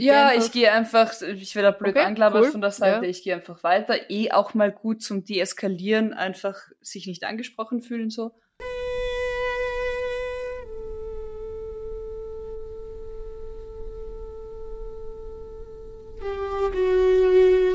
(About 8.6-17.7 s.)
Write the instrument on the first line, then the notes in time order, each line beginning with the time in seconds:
viola
8.60 B4
10.63 A4
16.21 G4
16.73 F#4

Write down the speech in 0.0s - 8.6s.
Ich ja, ich gehe einfach, ich werde blöd Okay, angelabert cool, von der Seite, ja. ich gehe einfach weiter. Eh auch mal gut zum Deeskalieren, einfach sich nicht angesprochen fühlen so.